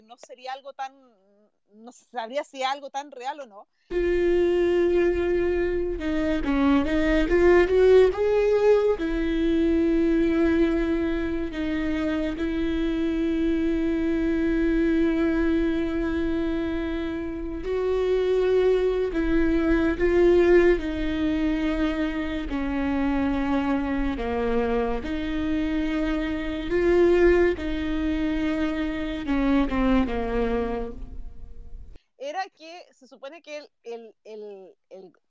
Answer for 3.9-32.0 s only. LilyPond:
\new Staff \with { instrumentName = "viola" } { \time 4/4 \tempo 4 = 71 f'2~ f'8 dis'8 cis'8 dis'8 | f'8 fis'8 gis'4 e'2~ | e'4 dis'4 e'2~ | e'1~ |
e'16 fis'4.~ fis'16 e'4 f'4 | dis'2 cis'2 | ais4 dis'2 f'4 | dis'2 cis'8 c'8 ais4 | }